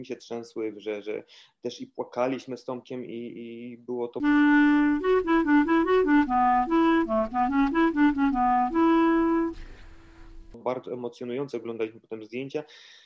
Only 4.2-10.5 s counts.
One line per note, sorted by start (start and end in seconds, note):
4.20 5.00 D4
5.00 5.21 F#4
5.24 5.44 E4
5.44 5.64 D4
5.65 5.84 E4
5.84 6.04 F#4
6.04 6.24 D4
6.26 6.66 B3
6.66 7.05 E4
7.05 7.26 A3
7.31 7.48 B3
7.48 7.69 C#4
7.71 7.91 E4
7.92 8.12 D4
8.12 8.30 C#4
8.30 8.70 B3
8.70 9.52 E4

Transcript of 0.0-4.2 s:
mi się trzęsły, że, że też i płakaliśmy z Tomkiem i, i było to